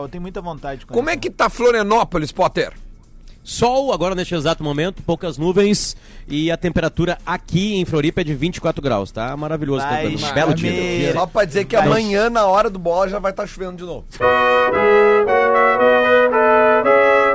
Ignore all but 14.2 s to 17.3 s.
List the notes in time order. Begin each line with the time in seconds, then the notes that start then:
14.20 B3 F#4 B4 D#5
14.71 G#3 G#4 E5
15.24 A#3 F#4 C#5 F#5
15.53 E5
15.74 B3 B4 D#5
16.03 B4
16.31 A4 B4 D#5
16.82 C#4 G#4 C#5 E5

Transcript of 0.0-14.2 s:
Eu tenho muita vontade. Como é que tá Florianópolis, Potter? Sol agora neste exato momento, poucas nuvens e a temperatura aqui em Floripa é de 24 graus, tá? Maravilhoso. Vai, tá belo dia. Só pra dizer que vai. amanhã, na hora do bola, já vai estar tá chovendo de novo.